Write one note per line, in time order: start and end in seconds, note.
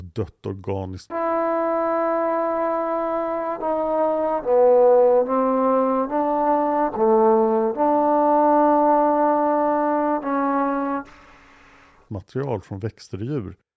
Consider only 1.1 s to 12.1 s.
1.10 3.60 E4
3.60 4.43 D#4
4.43 5.25 B3
5.25 6.08 C4
6.08 6.91 D4
6.95 7.74 A3
7.74 10.21 D4
10.21 11.05 C#4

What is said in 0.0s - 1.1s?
dött organiskt